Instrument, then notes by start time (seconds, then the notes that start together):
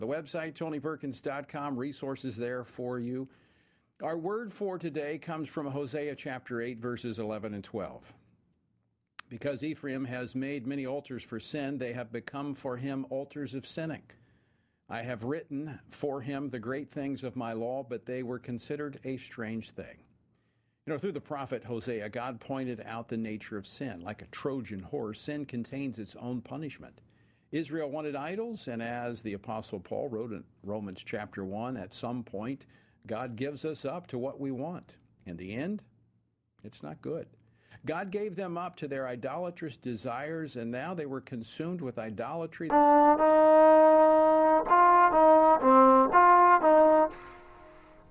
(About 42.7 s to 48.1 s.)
trombone
42.70 D4
43.17 D#4
44.69 F4
45.11 D#4
45.60 C4
46.13 F4
46.61 D#4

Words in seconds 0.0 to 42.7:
The website, tonyperkins.com, resources there for you. Our word for today comes from Hosea chapter 8, verses 11 and 12. Because Ephraim has made many altars for sin, they have become for him altars of sinning. I have written for him the great things of my law, but they were considered a strange thing. You know, through the prophet Hosea, God pointed out the nature of sin. Like a Trojan horse, sin contains its own punishment. Israel wanted idols, and as the Apostle Paul wrote in Romans chapter 1, at some point, God gives us up to what we want. In the end, it's not good. God gave them up to their idolatrous desires, and now they were consumed with idolatry